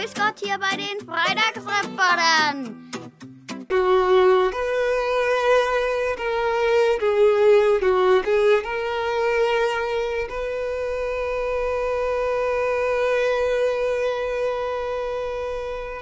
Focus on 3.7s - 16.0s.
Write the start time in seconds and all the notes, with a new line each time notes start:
3.70 F#4
4.52 B4
6.17 A#4
7.00 G#4
7.81 F#4
8.24 G#4
8.63 A#4
10.29 B4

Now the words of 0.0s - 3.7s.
Grüß Gott hier bei den Freitagsreportern.